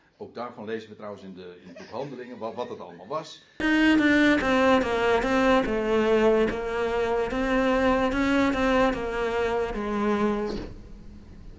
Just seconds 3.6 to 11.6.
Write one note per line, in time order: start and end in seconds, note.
3.60 3.98 D#4
3.98 4.39 D4
4.41 4.81 C4
4.81 5.22 A#3
5.22 5.63 C4
5.65 6.48 A3
6.49 7.30 A#3
7.30 8.12 C4
8.12 8.53 C#4
8.53 8.93 C4
8.93 9.73 A#3
9.73 10.56 G#3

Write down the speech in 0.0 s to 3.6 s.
Ook daarvan lezen we trouwens in, de, in Handelingen wat, wat het allemaal was.